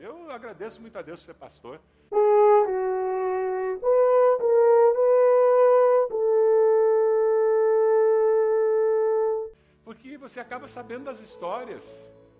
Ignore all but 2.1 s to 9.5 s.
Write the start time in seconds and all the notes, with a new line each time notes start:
2.12 G#4
2.65 F#4
3.82 B4
4.40 A#4
4.94 B4
6.10 A4